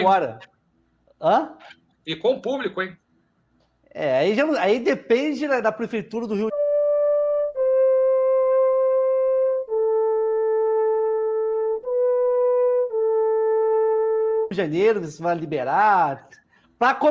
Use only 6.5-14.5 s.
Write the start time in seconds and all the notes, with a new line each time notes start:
6.50 D5
7.55 C5
9.68 A4
11.83 B4
12.89 A4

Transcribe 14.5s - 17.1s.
de Janeiro, se vai liberar, Pra